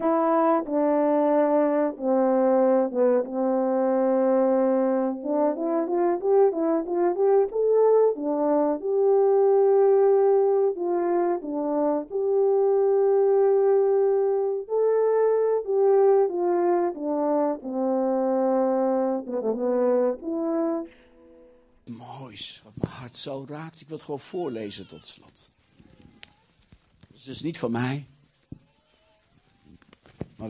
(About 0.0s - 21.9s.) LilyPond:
\new Staff \with { instrumentName = "horn" } { \time 4/4 \tempo 4 = 92 e'4 d'2 c'4~ | c'8 b8 c'2. | d'8 e'8 f'8 g'8 e'8 f'8 g'8 a'8~ | a'8 d'4 g'2~ g'8~ |
g'8 f'4 d'4 g'4.~ | g'2~ g'8 a'4. | g'4 f'4 d'4 c'4~ | c'4. b16 a16 b4 e'4 | }